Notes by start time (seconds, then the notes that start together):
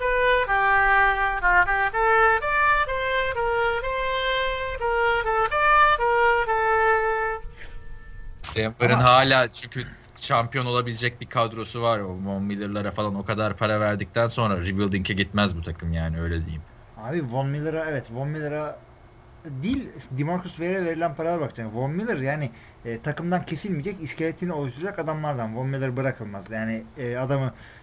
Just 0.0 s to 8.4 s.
0.00 B4
0.46 G4
1.41 F4
1.65 G4
1.93 A4
2.40 D5
2.87 C5
3.34 A#4
3.82 C5
4.79 A#4
5.24 A4
5.50 D5
5.98 A#4
6.46 A4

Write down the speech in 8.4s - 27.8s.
Denver'ın Ama... hala çünkü şampiyon olabilecek bir kadrosu var. O Von Miller'lara falan o kadar para verdikten sonra rebuilding'e gitmez bu takım yani öyle diyeyim. Abi Von Miller'a evet Von Miller'a değil Demarcus Ware'e verilen paralara bakacaksın. Von Miller yani e, takımdan kesilmeyecek, iskeletini oluşturacak adamlardan. Von Miller bırakılmaz. Yani e, adamı